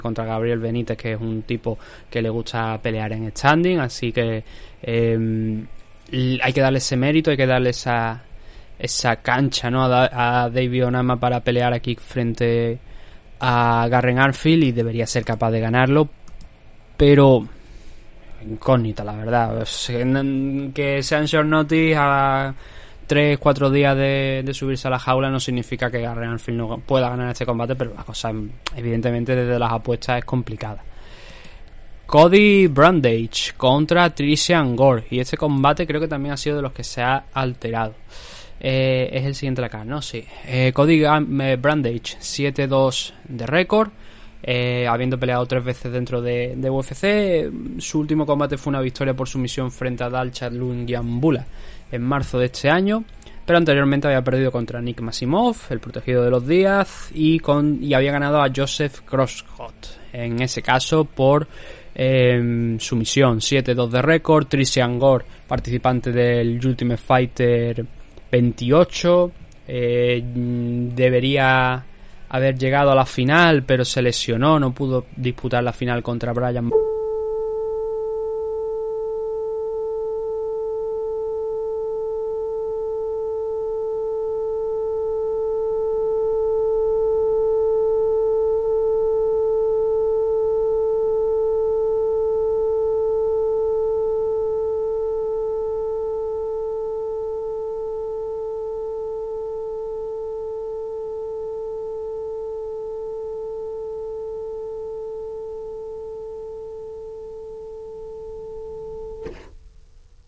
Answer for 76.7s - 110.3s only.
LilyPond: \new Staff \with { instrumentName = "horn" } { \time 4/4 \tempo 4 = 59 a'1~ | a'1~ | a'1~ | a'1~ |
a'1~ | a'1~ | a'1~ | a'1 | }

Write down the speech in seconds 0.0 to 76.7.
contra Gabriel Benítez, que es un tipo que le gusta pelear en standing, así que l- hay que darle ese mérito, hay que darle esa, esa cancha ¿no? a, a David Onama para pelear aquí frente a Garren Arfield y debería ser capaz de ganarlo, pero incógnita, la verdad. Que sean short notice a 3-4 días de, subirse a la jaula no significa que Garren Arfield no pueda ganar este combate, pero la cosa, evidentemente, desde las apuestas es complicada. Cody Brandage contra Trician Gore. Y este combate creo que también ha sido de los que se ha alterado. Eh, es el siguiente cara, ¿no? Sí. Eh, Cody eh, Brandage, 7-2 de récord. Eh, habiendo peleado tres veces dentro de, UFC. Su último combate fue una victoria por sumisión frente a Dalchat Lungiambula en marzo de este año. Pero anteriormente había perdido contra Nick Masimov, el protegido de los Díaz, y, con, y había ganado a Joseph Crosshot. En ese caso por eh, sumisión, 7-2 de récord. Trician Gore, participante del Ultimate Fighter 28. eh, debería haber llegado a la final, pero se lesionó, no pudo disputar la final contra Brian